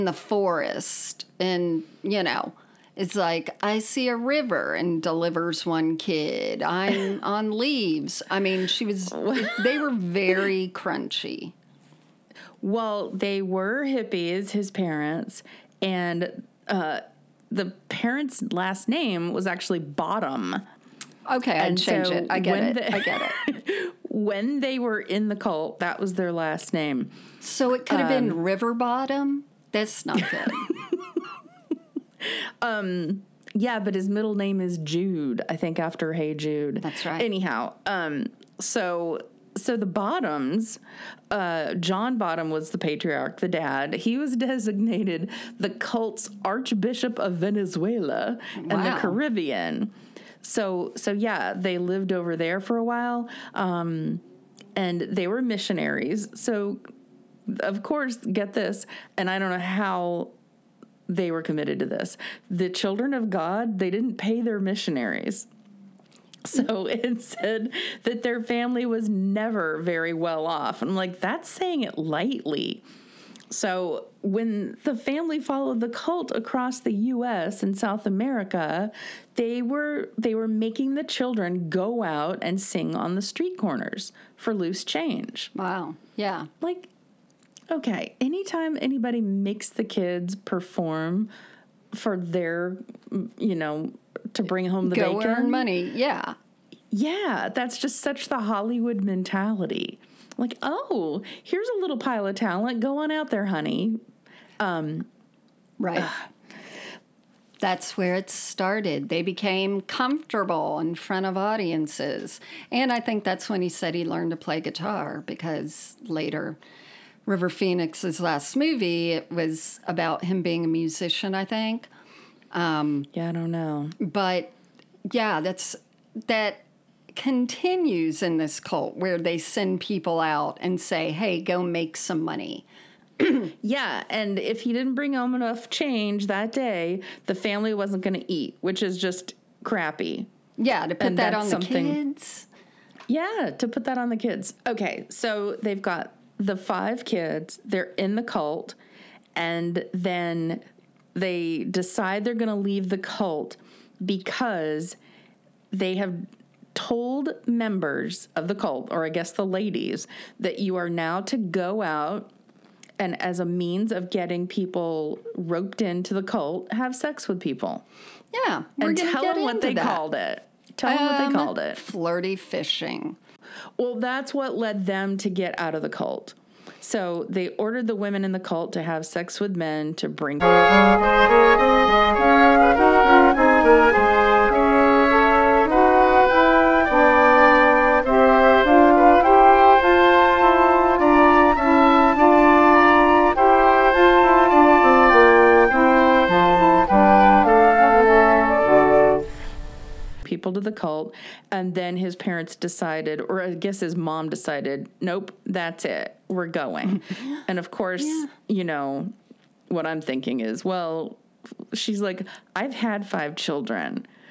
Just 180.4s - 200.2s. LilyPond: <<
  \new Staff \with { instrumentName = "flute" } { \time 4/4 \tempo 4 = 102 f''4 dis''2 f''4 | fis''4 gis''2 e''4~ | e''4 fis''4 g''2~ | g''4 e''4 f''4 g''4 |
a''2 ais''4 a''4~ | a''4 ais''4 g''4 a''4~ | a''4 g''2 a''4 | g''4 f''4 e''8. d''4~ d''16 | }
  \new Staff \with { instrumentName = "oboe" } { \time 4/4 cis''4 c''8 cis''8 dis''4 cis''8. b'16 | ais'4 gis'8 ais'8 c''4 cis''4~ | cis''4 b'2 d''4~ | d''4 c''4. b'8 c''4~ |
c''2 d''4 e''4 | d''2 c''2 | d''2 c''2 | b'4 a'2. | }
  \new Staff \with { instrumentName = "saxophone" } { \time 4/4 gis'1 | fis'8 f'8 dis'4 gis'2 | a'4 fis'4 e'4 d'4~ | d'4 g'4 f'4 g'4 |
f'2. e'4 | f'2 g'4 f'4~ | f'2 e'4 f'8 e'8 | d'4. cis'16 b16 cis'4 fis'4 | }
  \new Staff \with { instrumentName = "bassoon" } { \time 4/4 f8 g8 gis8 ais8 c'8 gis8 cis'4 | dis'8 cis'8 c'8 ais8 gis4 cis'4~ | cis'4 dis'4 e'4 b4~ | b4 c'4 d'4 e'4 |
f'4 e'4 d'4 cis'4 | d'2 e'4 f'8 e'8 | d'8 c'8 ais4 c'4 f4 | g4 a2 d4 | }
>>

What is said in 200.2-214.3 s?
people to the cult. And then his parents decided, or I guess his mom decided, nope, that's it. We're going. and of course, you know, what I'm thinking is, well, she's like, I've had five children.